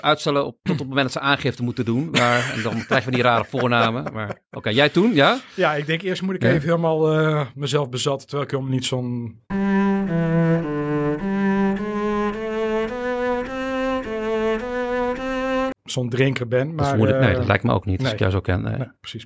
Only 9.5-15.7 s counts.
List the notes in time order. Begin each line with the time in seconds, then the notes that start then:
9.50 G3
10.07 E3
10.62 D3
11.20 G3
11.77 G#3
12.34 A3
12.88 B3
13.46 C4
14.04 A3
14.59 B3
15.16 C4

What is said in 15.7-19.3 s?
zo'n drinker ben. Dat Maar, ik- nee, dat lijkt me ook niet, als nee. ik jou zo ken. nee. nee, precies.